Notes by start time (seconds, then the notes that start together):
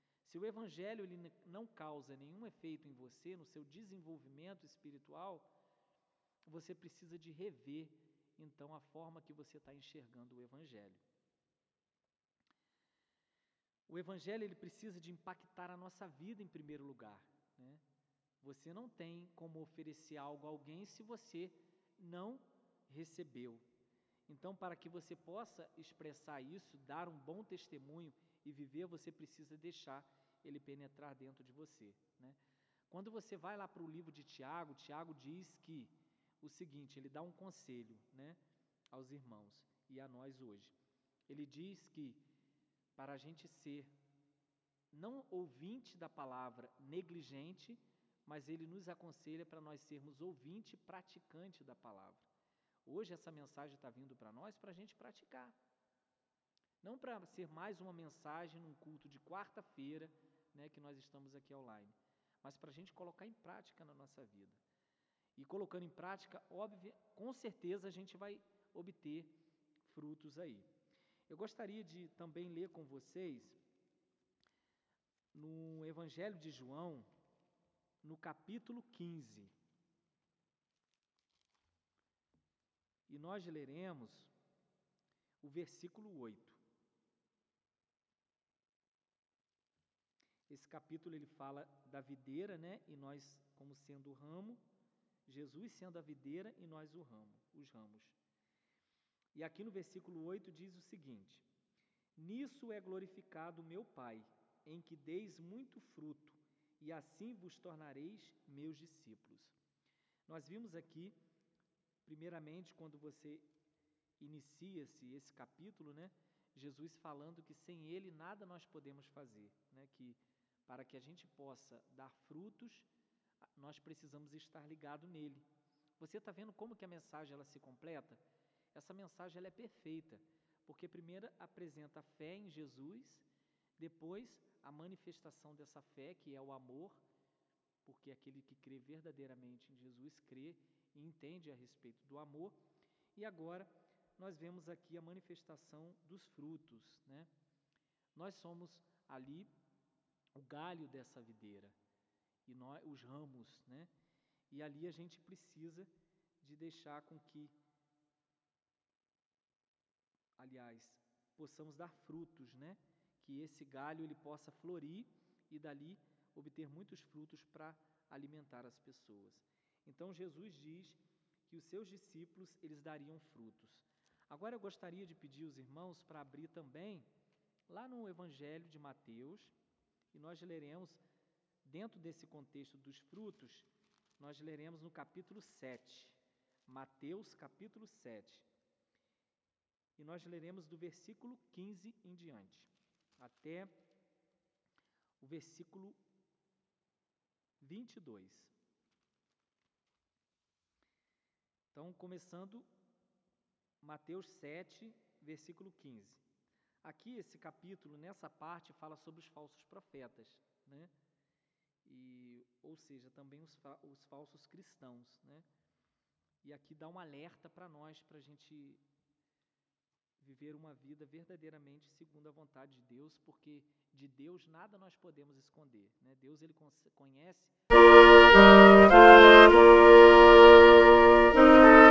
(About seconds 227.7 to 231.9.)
227.70 A#3 F4 A#4 D5
228.31 G3 G4 D#5
228.89 A3 F4 C5 F5
229.20 D#5
229.49 A#3 A#4 D5
231.33 C4 D#4 D#5
231.61 A4